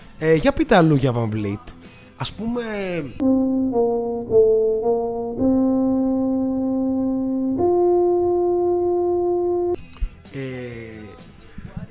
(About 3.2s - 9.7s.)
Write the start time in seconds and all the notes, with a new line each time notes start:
3.20 C4
3.72 A#3
4.29 A3
4.82 A#3
5.38 C4
7.58 F4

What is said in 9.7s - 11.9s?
Ε,